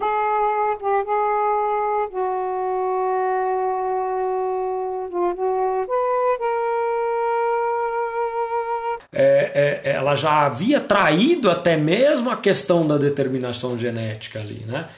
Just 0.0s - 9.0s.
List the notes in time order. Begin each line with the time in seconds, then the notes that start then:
0.00 G#4
0.79 G4
1.04 G#4
2.09 F#4
5.09 F4
5.34 F#4
5.87 B4
6.38 A#4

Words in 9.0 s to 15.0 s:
é, é, ela já havia traído até mesmo a questão da determinação genética ali, né?